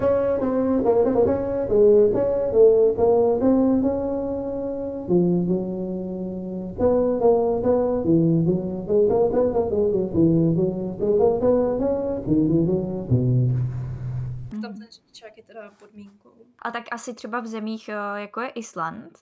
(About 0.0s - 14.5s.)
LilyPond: \new Staff \with { instrumentName = "tuba" } { \time 4/4 \tempo 4 = 142 cis'4 c'4 ais8 c'16 ais16 cis'4 | gis4 cis'4 a4 ais4 | c'4 cis'2. | f4 fis2. |
b4 ais4 b4 e4 | fis4 gis8 ais8 b8 ais8 gis8 fis8 | e4 fis4 gis8 ais8 b4 | cis'4 dis8 e8 fis4 b,4 | }